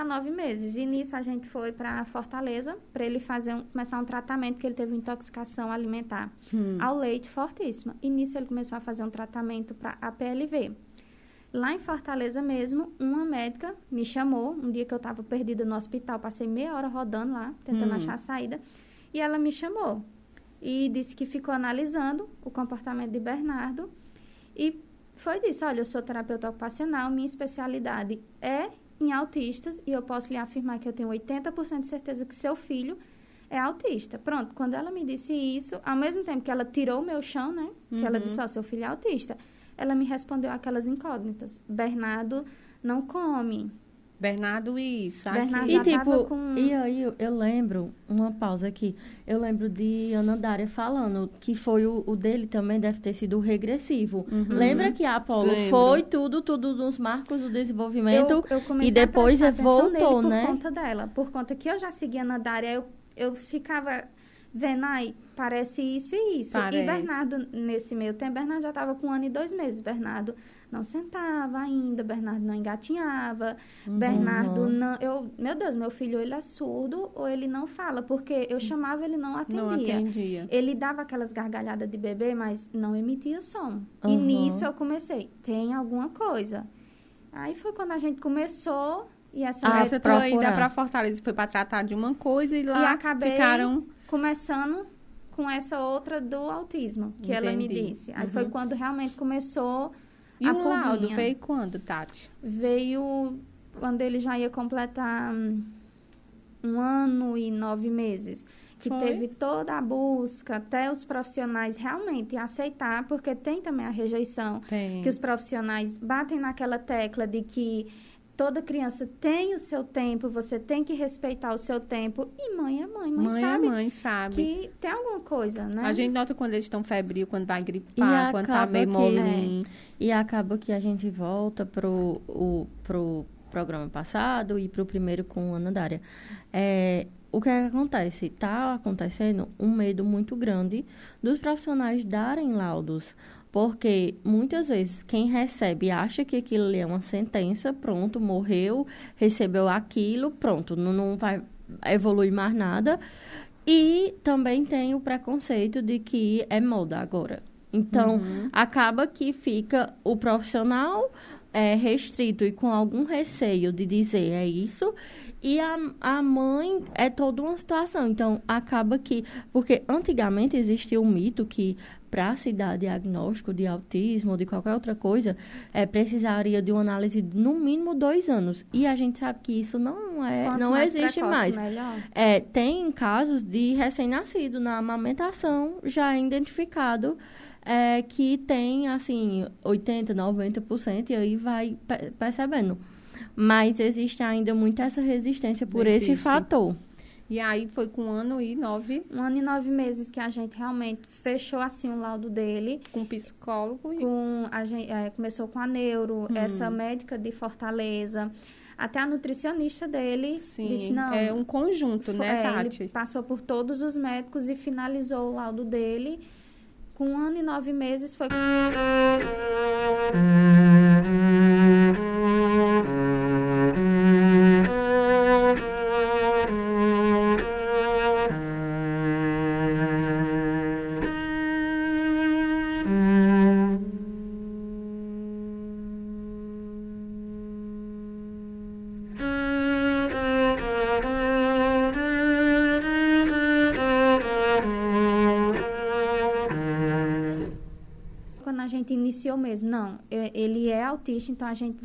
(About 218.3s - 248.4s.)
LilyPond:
\new Staff \with { instrumentName = "cello" } { \time 4/4 \tempo 4 = 66 cis'8 c'8 ais4 f4 fis4 | gis4 cis4 fis4 b4 | ais4 gis4 ais4 dis4~ | dis2 dis'2 |
g4 gis2.~ | gis2. cis'4 | c'8 ais8 c'4 d'4 dis'8 d'8 | c'8 ais8 gis4 ais4 dis4 | }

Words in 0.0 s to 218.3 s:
nove meses. E nisso a gente foi para Fortaleza para ele fazer um, começar um tratamento que ele teve intoxicação alimentar hum. ao leite fortíssima. E nisso ele começou a fazer um tratamento para a PLV. Lá em Fortaleza mesmo, uma médica me chamou, um dia que eu estava perdida no hospital, passei meia hora rodando lá, tentando hum. achar a saída, e ela me chamou e disse que ficou analisando o comportamento de Bernardo e foi disso, olha, eu sou terapeuta ocupacional, minha especialidade é em autistas e eu posso lhe afirmar que eu tenho 80% de certeza que seu filho é autista. Pronto, quando ela me disse isso, ao mesmo tempo que ela tirou o meu chão, né? Que uhum. ela disse, ó, oh, seu filho é autista. Ela me respondeu aquelas incógnitas. Bernardo não come, Bernardo e Bernardo e tipo, com... e aí eu, eu, lembro, uma pausa aqui, eu lembro de Ana Dária falando que foi o, o dele também deve ter sido regressivo. Uhum. Lembra que a Apolo Lembro. foi tudo, tudo nos marcos do desenvolvimento eu, eu e depois voltou, por né? Por conta dela, por conta que eu já seguia Ana Dária, eu, eu ficava vendo, ai, parece isso e isso. Parece. E Bernardo, nesse meio tempo, Bernardo já estava com um ano e dois meses. Bernardo não sentava ainda, Bernardo não engatinhava, uhum. Bernardo não... Eu, meu Deus, meu filho, ele é surdo ou ele não fala? Porque eu chamava, ele não atendia. Não atendia. Ele dava aquelas gargalhadas de bebê, mas não emitia som. Uhum. E nisso eu comecei, tem alguma coisa. Aí foi quando a gente começou... E essa ah, você foi ainda para Fortaleza, foi para tratar de uma coisa e lá e ficaram começando com essa outra do autismo, que Entendi. ela me disse. Aí uhum. foi quando realmente começou e a o pulguinha. laudo veio quando, Tati? Veio quando ele já ia completar hum, um ano e nove meses. Que foi? teve toda a busca, até os profissionais realmente aceitar, porque tem também a rejeição. Tem. Que os profissionais batem naquela tecla de que Toda criança tem o seu tempo, você tem que respeitar o seu tempo. E mãe é mãe, mãe, mãe é sabe. É mãe sabe. Que tem alguma coisa, né? A gente nota quando eles estão febril, quando vai gripar, quando tá meio molinho. É. E acaba que a gente volta pro, o, pro programa passado e pro primeiro com Ana Dária. É, o que, é que acontece? Está acontecendo um medo muito grande dos profissionais darem laudos porque muitas vezes quem recebe acha que aquilo ali é uma sentença, pronto, morreu, recebeu aquilo, pronto, não, não vai evoluir mais nada. E também tem o preconceito de que é moda agora. Então, uhum. acaba que fica o profissional é, restrito e com algum receio de dizer é isso, e a, a mãe é toda uma situação. Então, acaba que. Porque antigamente existia o um mito que para se dar diagnóstico de autismo ou de qualquer outra coisa, é, precisaria de uma análise de no mínimo dois anos. E a gente sabe que isso não é, Quanto não mais existe precoce, mais. É, tem casos de recém-nascido na amamentação já identificado é, que tem assim 80, 90% e aí vai percebendo. Mas existe ainda muito essa resistência por existe. esse fator. E aí foi com um ano e nove... Um ano e nove meses que a gente realmente fechou, assim, o laudo dele. Com psicólogo? Com, a gente, é, começou com a neuro, hum. essa médica de Fortaleza. Até a nutricionista dele Sim, disse, não... é um conjunto, né, Tati? Ele passou por todos os médicos e finalizou o laudo dele com um ano e nove meses foi